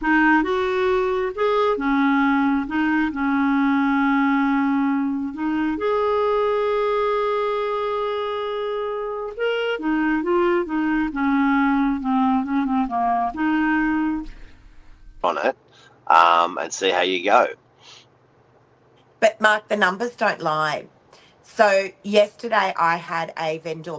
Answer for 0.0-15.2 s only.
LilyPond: \new Staff \with { instrumentName = "clarinet" } { \time 4/4 \tempo 4 = 135 dis'4 fis'2 gis'4 | cis'2 dis'4 cis'4~ | cis'1 | dis'4 gis'2.~ |
gis'1~ | gis'4 ais'4 dis'4 f'4 | dis'4 cis'2 c'4 | cis'8 c'8 ais4 dis'2 | }